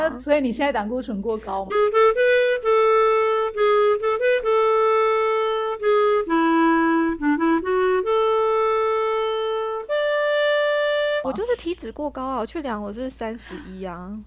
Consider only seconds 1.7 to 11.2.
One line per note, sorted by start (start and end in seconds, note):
1.70 1.92 G#4
1.92 2.14 A4
2.15 2.60 B4
2.62 3.53 A4
3.54 3.99 G#4
4.00 4.19 A4
4.19 4.42 B4
4.43 5.79 A4
5.79 6.25 G#4
6.26 7.17 E4
7.18 7.37 D4
7.37 7.60 E4
7.62 8.03 F#4
8.03 9.85 A4
9.88 11.24 D5